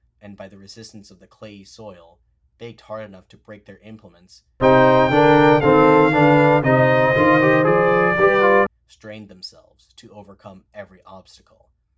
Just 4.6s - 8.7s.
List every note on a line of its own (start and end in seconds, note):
4.60 5.10 C3
4.60 5.11 D#4
4.60 5.11 C5
4.60 5.60 G5
5.10 5.61 D3
5.10 5.61 D4
5.10 5.60 A#4
5.60 6.11 D#3
5.60 6.12 C4
5.60 6.11 A4
5.60 6.62 F5
6.11 6.62 D3
6.11 6.63 D4
6.11 6.63 B4
6.63 7.13 C3
6.63 7.14 D#4
6.63 8.16 C5
6.63 7.65 D#5
7.14 7.65 D#3
7.14 7.40 F4
7.41 7.63 G4
7.63 8.16 F3
7.63 8.14 G#4
7.63 8.67 D5
8.17 8.67 G3
8.17 8.41 G4
8.17 8.67 B4
8.41 8.66 F4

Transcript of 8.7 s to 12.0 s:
strained themselves to overcome every obstacle.